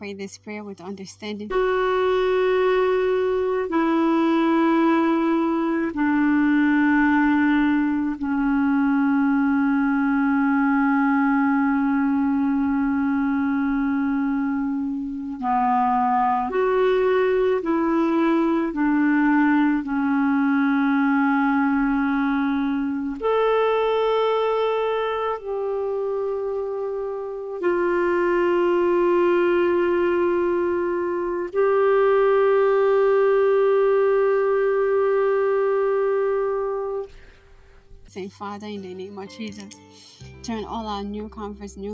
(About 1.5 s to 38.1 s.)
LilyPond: \new Staff \with { instrumentName = "clarinet" } { \time 4/4 \tempo 4 = 54 fis'2 e'2 | d'2 cis'2~ | cis'1~ | cis'8 b4 fis'4 e'4 d'8~ |
d'8 cis'2. a'8~ | a'4. g'2 f'8~ | f'2. g'4~ | g'1 | }